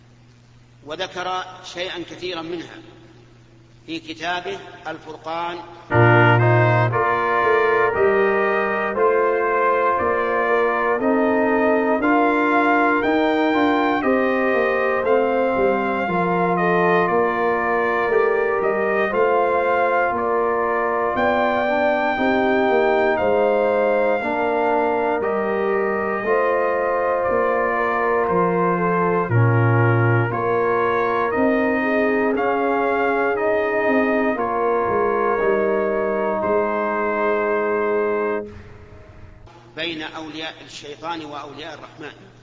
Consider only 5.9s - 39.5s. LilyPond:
<<
  \new Staff \with { instrumentName = "trumpet" } { \time 4/4 \tempo 4 = 59 ais'8 c''8 d''4 dis''4 c''4 | d''4 dis''4 f''4 g''4 | dis''4 f''4. dis''8 d''4~ | d''8 dis''8 f''4 d''4 g''4~ |
g''4 f''2 dis''4~ | dis''4 d''4 c''4 ais'4 | cis''4 dis''4 f''4 dis''4 | cis''2 c''2 | }
  \new Staff \with { instrumentName = "horn" } { \time 4/4 f'4 ais'2 c''4~ | c''8 ais'8 a'4 ais'2 | c''2 ais'8 a'8 ais'4~ | ais'4 c''4 ais'4 d''4 |
g'4 c''4 ais'2 | c''4. ais'4 a'8 f'4 | ais'4. gis'2~ gis'8 | ais'2 gis'2 | }
  \new Staff \with { instrumentName = "trombone" } { \time 4/4 d'8 dis'8 f'4 g'4 f'4~ | f'4 dis'4 f'4 dis'8 f'8 | g'4 c'4 f'2 | g'4 f'2~ f'8 d'8 |
dis'2 d'4 g'4 | f'2. cis'4 | f'4 dis'4 cis'4 dis'4 | f'4 dis'2. | }
  \new Staff \with { instrumentName = "tuba" } { \time 4/4 ais,4 ais8 a8 g4 a4 | ais4 c'4 d'4 dis'8 d'8 | c'8 ais8 a8 g8 f4 ais4 | a8 g8 a4 ais4 b4 |
c'8 ais8 gis4 ais4 g4 | a4 ais4 f4 ais,4 | ais4 c'4 cis'4. c'8 | ais8 gis8 g4 gis2 | }
>>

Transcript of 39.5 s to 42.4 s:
بين أولياء الشيطان وأولياء الرحمن.